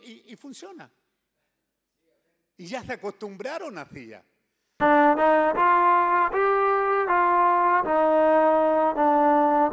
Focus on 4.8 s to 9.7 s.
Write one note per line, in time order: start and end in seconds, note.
4.80 5.17 D4
5.17 5.55 D#4
5.55 6.31 F4
6.32 7.08 G4
7.08 7.84 F4
7.84 8.95 D#4
8.95 9.71 D4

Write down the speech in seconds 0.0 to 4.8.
Y, funciona. Y ya se acostumbraron así ya.